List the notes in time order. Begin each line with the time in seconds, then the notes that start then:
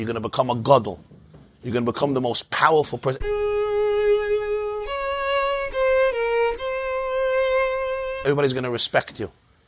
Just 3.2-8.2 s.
3.22 G#4
4.86 C#5
5.73 C5
6.12 A#4
6.58 C5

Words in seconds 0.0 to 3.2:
you're going to become a godel. You're going to become the most powerful person.